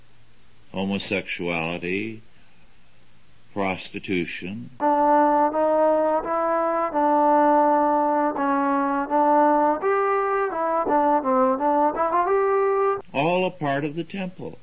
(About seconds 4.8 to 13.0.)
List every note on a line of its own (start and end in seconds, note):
4.80 5.51 D4
5.51 6.23 D#4
6.24 6.92 E4
6.92 8.35 D4
8.36 9.08 C#4
9.08 9.80 D4
9.81 10.50 G4
10.50 10.86 E4
10.87 11.22 D4
11.22 11.58 C4
11.58 11.93 D4
11.95 12.11 E4
12.11 12.26 F4
12.26 12.97 G4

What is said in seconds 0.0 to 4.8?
homosexuality, prostitution,